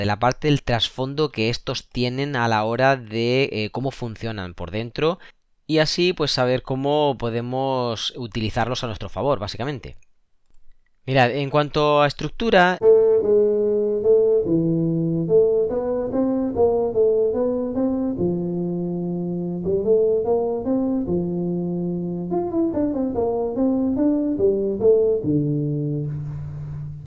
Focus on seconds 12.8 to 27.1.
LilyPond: \new Staff \with { instrumentName = "tuba" } { \time 4/4 \tempo 4 = 145 a4 gis2 a4 | e2 a4 b4 | c'4 ais4 a4 b4 | c'4 f2.~ |
f8 g8 a4 ais4 c'4 | f2. f'8 e'8 | d'8 c'8 ais4 c'4 d'4 | g4 a4 d2 | }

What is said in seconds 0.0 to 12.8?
de la parte del trasfondo que estos tienen a la hora de eh, cómo funcionan por dentro y así pues saber cómo podemos utilizarlos a nuestro favor, básicamente. Mirad, en cuanto a estructura,